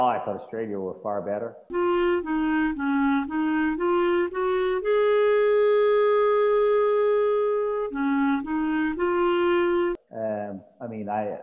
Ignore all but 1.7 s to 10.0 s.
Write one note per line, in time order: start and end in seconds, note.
1.70 2.22 F4
2.22 2.73 D#4
2.74 3.26 C#4
3.26 3.76 D#4
3.76 4.28 F4
4.31 4.81 F#4
4.81 7.90 G#4
7.90 8.42 C#4
8.42 8.94 D#4
8.96 9.95 F4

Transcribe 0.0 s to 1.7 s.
I thought Australia were far better.